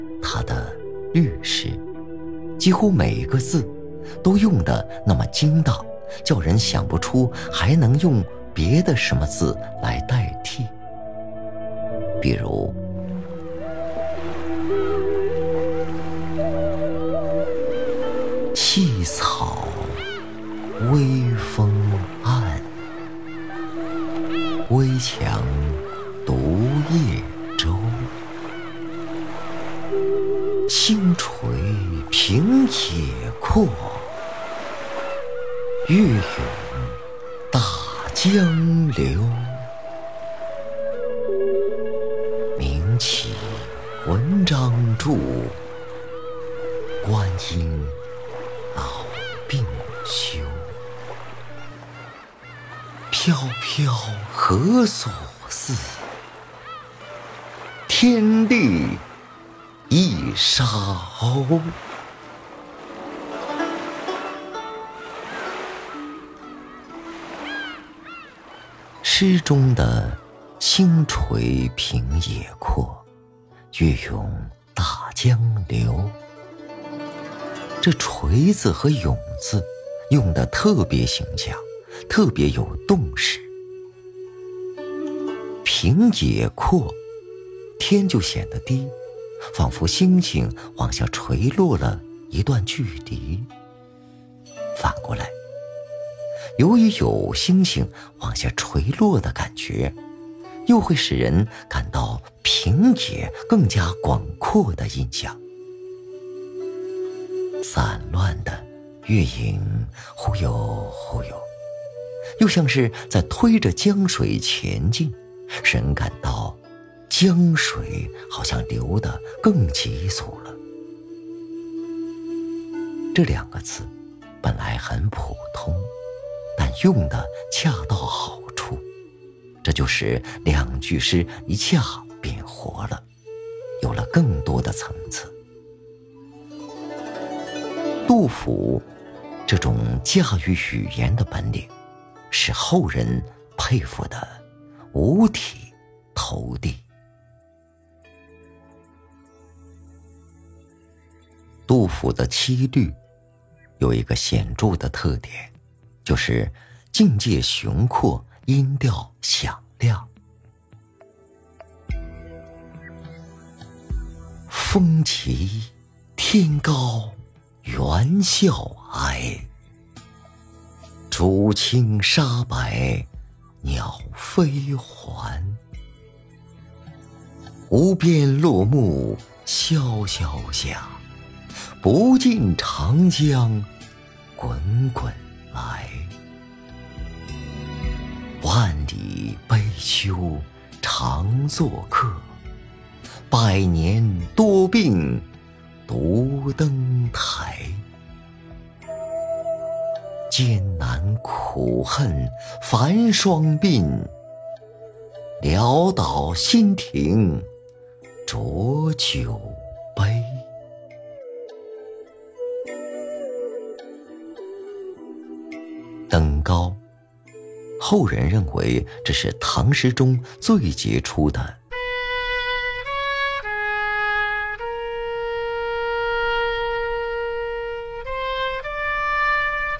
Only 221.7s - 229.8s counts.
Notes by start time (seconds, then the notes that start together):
221.71 B4
222.84 C#5
223.43 G#4
224.59 A#4
228.05 C5
228.63 D5